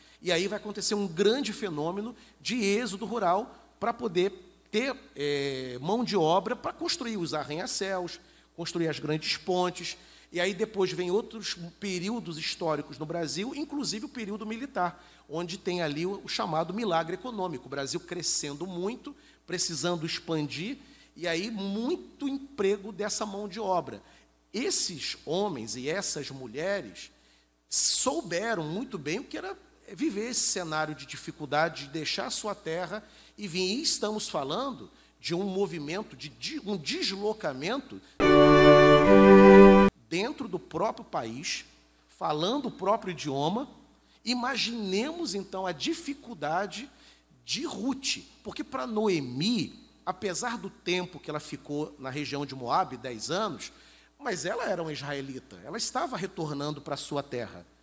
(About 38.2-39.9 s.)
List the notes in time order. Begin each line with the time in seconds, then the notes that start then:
38.20 D3 D4 F#4 D5
39.05 G3 G4 B4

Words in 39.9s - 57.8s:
dentro do próprio país, falando o próprio idioma. Imaginemos então a dificuldade de Ruth, porque para Noemi apesar do tempo que ela ficou na região de Moab, 10 anos, mas ela era uma israelita, ela estava retornando para a sua terra.